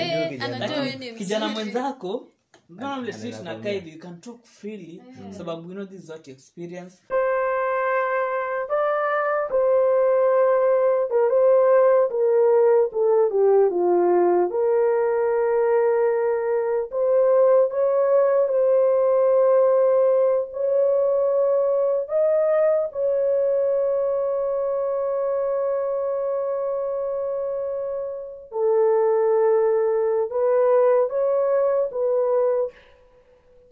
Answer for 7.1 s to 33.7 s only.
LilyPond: \new Staff \with { instrumentName = "horn" } { \time 4/4 \tempo 4 = 75 c''2 d''4 c''4~ | c''4 ais'16 c''4 ais'4 a'8 g'16~ | g'16 f'4 ais'2~ ais'8.~ | ais'16 c''4 cis''4 c''4.~ c''16~ |
c''8. cis''2 dis''4 cis''16~ | cis''1~ | cis''2~ cis''8. a'4~ a'16~ | a'4 b'4 cis''4 b'4 | }